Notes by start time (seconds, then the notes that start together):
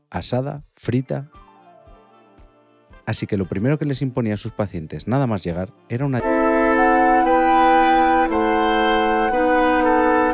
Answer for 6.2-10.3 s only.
6.20 C4 E4 A4 E5
6.76 F#5
7.23 B3 B4 G5
8.29 A3 C5 F#5
9.30 B3 D#4 B4
9.83 A4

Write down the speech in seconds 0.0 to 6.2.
asada, frita. Así que lo primero que les imponía a sus pacientes nada más llegar era una